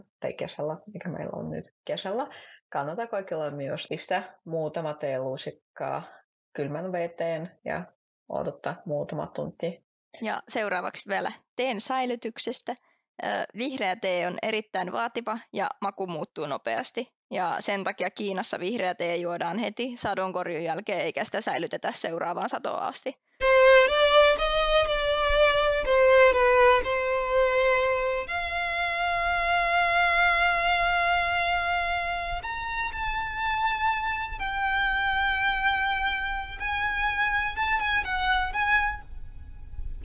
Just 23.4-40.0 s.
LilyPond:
\new Staff \with { instrumentName = "violin" } { \time 4/4 \tempo 4 = 123 c''4 d''4 dis''4 d''4~ | d''4 c''4 b'4 c''4~ | c''2 f''2~ | f''1~ |
f''2~ f''8 ais''4 a''8~ | a''2~ a''8 g''4.~ | g''2. gis''4~ | gis''4 a''8 gis''8 fis''4 gis''4 | }